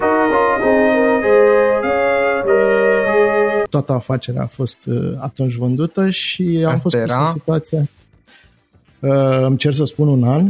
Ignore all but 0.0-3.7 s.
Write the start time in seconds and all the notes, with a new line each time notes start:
0.00 D#4 F#4 A#4 D#5
0.29 C#4 F4
0.61 C4 D#4 G#4
0.93 A#4
1.21 G#3 G#4 C5
1.82 C#4 C#5 F5
2.43 G3 A#4 D#5
3.04 G#3 G#4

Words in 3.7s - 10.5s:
toată afacerea a fost atunci vândută și am Asta fost era... în situație... Uh, îmi cer să spun un an.